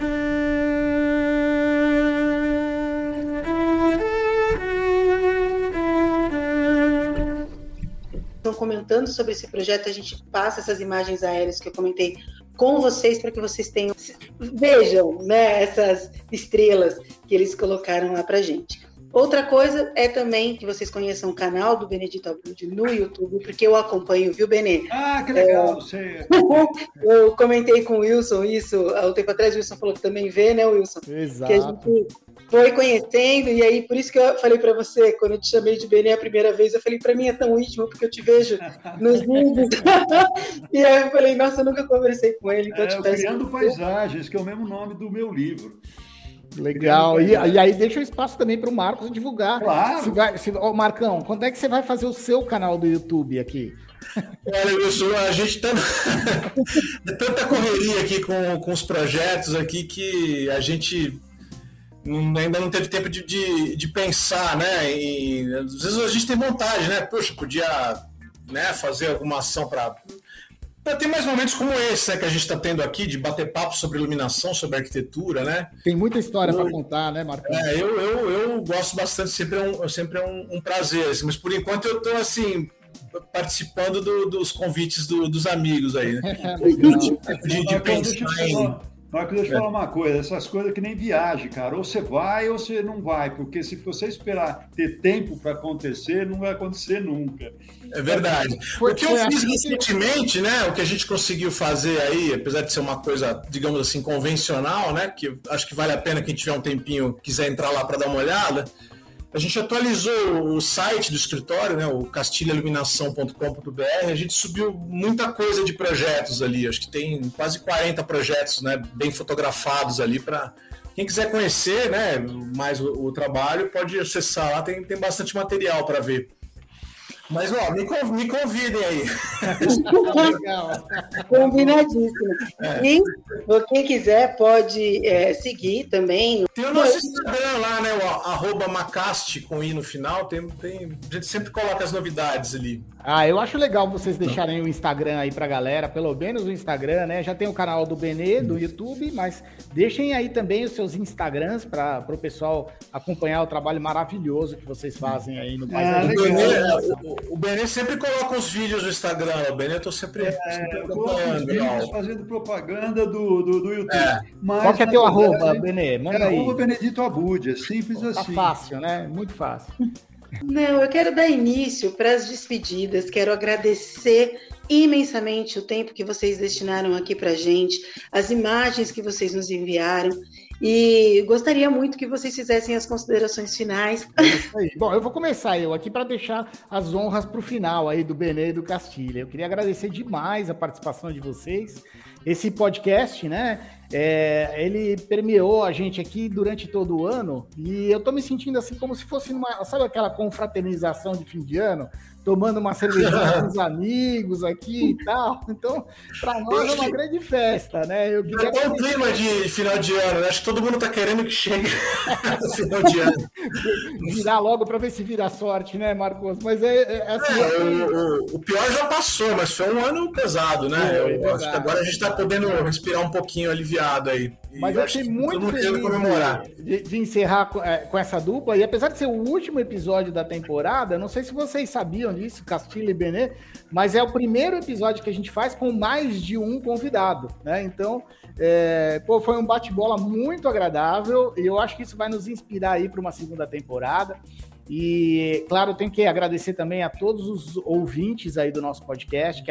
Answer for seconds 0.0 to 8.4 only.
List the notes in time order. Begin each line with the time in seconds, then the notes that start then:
0.00 D4
3.44 E4
3.98 A4
4.56 F#4
5.73 E4
6.30 D4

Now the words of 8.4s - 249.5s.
vão comentando sobre esse projeto, a gente passa essas imagens aéreas que eu comentei com vocês para que vocês tenham vejam né, essas estrelas que eles colocaram lá para gente. Outra coisa é também que vocês conheçam o canal do Benedito Abud no YouTube, porque eu acompanho, viu, Benê? Ah, que legal, é, sei. eu comentei com o Wilson isso há um tempo atrás, o Wilson falou que também vê, né, Wilson? Exato. Que a gente foi conhecendo, e aí por isso que eu falei para você, quando eu te chamei de Benê a primeira vez, eu falei, para mim é tão íntimo, porque eu te vejo nos vídeos. e aí eu falei, nossa, eu nunca conversei com ele. Então é, eu Criando Paisagens, que é o mesmo nome do meu livro. Legal. E, e, aí deixa o espaço também para o Marcos divulgar. Claro. Se vai, se, oh, Marcão, quando é que você vai fazer o seu canal do YouTube aqui? Olha, Wilson, a gente tá é tanta correria aqui com, com os projetos aqui que a gente ainda não teve tempo de, de, de, pensar, né? E às vezes a gente tem vontade, né? Poxa, podia né, fazer alguma ação para tem mais momentos como esse né, que a gente está tendo aqui, de bater papo sobre iluminação, sobre arquitetura, né? Tem muita história para contar, né, Marcos? É, eu, eu, eu gosto bastante, sempre é um, sempre é um, um prazer, assim, mas por enquanto eu estou assim, participando do, dos convites do, dos amigos aí, né? de, de pensar em Deixa eu é. falar uma coisa, essas coisas que nem viagem, cara. Ou você vai ou você não vai, porque se você esperar ter tempo para acontecer, não vai acontecer nunca. É verdade. Foi, o que eu fiz recentemente, né? O que a gente conseguiu fazer aí, apesar de ser uma coisa, digamos assim, convencional, né? Que acho que vale a pena quem tiver um tempinho quiser entrar lá para dar uma olhada a gente atualizou o site do escritório, né, o castilhailuminação.com.br, a gente subiu muita coisa de projetos ali, acho que tem quase 40 projetos né, bem fotografados ali para quem quiser conhecer né, mais o, o, trabalho, pode acessar lá, tem, tem bastante material para ver. Mas, ó, me, me convidem aí. Legal. Combinadíssimo. É. E quem quiser pode é, seguir também. Tem o nosso Instagram lá, né? O arroba Macaste com I no final. Tem, tem, a gente sempre coloca as novidades ali. Ah, eu acho legal vocês deixarem o Instagram aí pra galera, pelo menos o Instagram, né? Já tem o canal do Benê, do YouTube, mas deixem aí também os seus Instagrams para o pessoal acompanhar o trabalho maravilhoso que vocês fazem aí no País. É, o, Benê, o, Benê sempre coloca os vídeos no Instagram, o Benê eu tô sempre, é, sempre fazendo propaganda do, do, do YouTube. É. Mas, Qual que é teu arroba, Benê? Manda é aí. Arroba Benedito Abud, é simples tá assim. Fácil, né? Muito fácil. Não, eu quero dar início para as despedidas, quero agradecer imensamente o tempo que vocês destinaram aqui para gente, as imagens que vocês nos enviaram. E gostaria muito que vocês fizessem as considerações finais. É Bom, eu vou começar eu aqui para deixar as honras para o final aí do Benê e do Castilha. Eu queria agradecer demais a participação de vocês. Esse podcast, né? É, ele permeou a gente aqui durante todo o ano e eu tô me sentindo assim como se fosse uma, sabe aquela confraternização de fim de ano? tomando uma cerveja com os amigos aqui e tal. Então, para nós é uma grande festa, né? Eu queria é um clima de final de ano, né? Acho que todo mundo está querendo que chegue no final de ano. Virar logo para ver se vira sorte, né, Marcos? Mas é, é, é assim. É, o, o, pior já passou, mas foi um ano pesado, né? É, eu acho que agora a gente está podendo respirar um pouquinho aliviado aí. Mas eu fiquei muito feliz de, de, encerrar com, é, com, essa dupla. E apesar de ser o último episódio da temporada, não sei se vocês sabiam disso, Castilho e Benê, mas é o primeiro episódio que a gente faz com mais de um convidado, né? Então, é, pô, foi um bate-bola muito agradável e eu acho que isso vai nos inspirar aí para uma segunda temporada. E, claro, tenho que agradecer também a todos os ouvintes aí do nosso podcast que